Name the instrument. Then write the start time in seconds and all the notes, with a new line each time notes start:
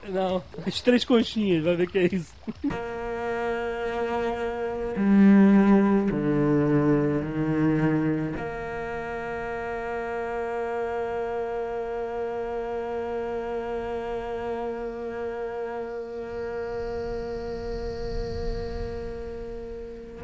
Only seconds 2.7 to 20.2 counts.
cello
2.70 A#3
4.96 G3
6.11 D3
7.22 D#3
8.36 A#3